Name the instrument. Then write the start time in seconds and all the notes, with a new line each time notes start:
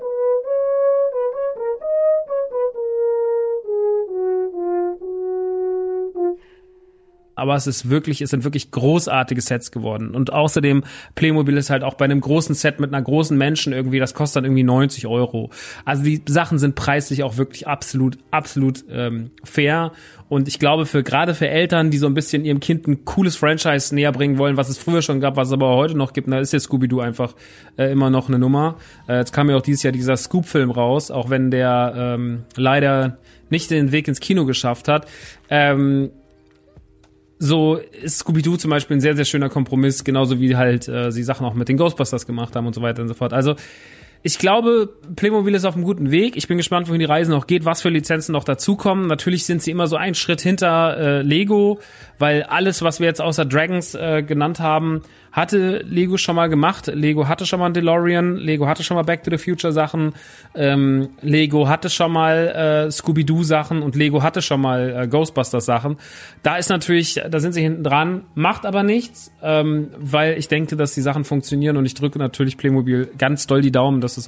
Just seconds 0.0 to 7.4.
horn
0.00 B4
0.43 C#5
1.12 B4
1.32 C#5
1.56 A#4
1.81 D#5
2.26 C#5
2.50 B4
2.74 A#4
3.64 G#4
4.06 F#4
4.52 F4
5.00 F#4
6.14 F4